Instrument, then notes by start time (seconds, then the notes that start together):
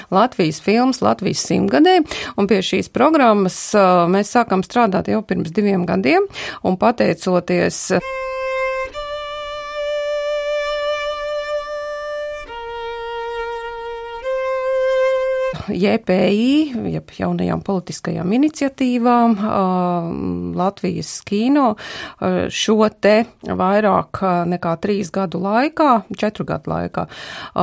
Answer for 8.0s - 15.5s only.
violin
8.00 C5
8.93 D5
12.47 A#4
14.22 C5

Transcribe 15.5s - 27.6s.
JPI, jeb jaunajām politiskajām iniciatīvām, eh, Latvijas kino šo te vairāk nekā trīs gadu laikā, četru gadu laikā,